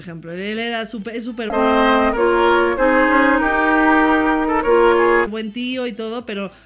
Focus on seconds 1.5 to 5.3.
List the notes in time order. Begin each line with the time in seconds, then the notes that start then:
1.50 A3 C4 C5 D#5
2.12 A#3 F4 A#4 C#5
2.76 C4 D#4 G#4 C5
3.08 C#4
3.38 D#4 G4 A#4
4.47 A4
4.62 A#3 F4 A#4 C#5
4.97 G#4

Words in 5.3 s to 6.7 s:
buen tío y todo, pero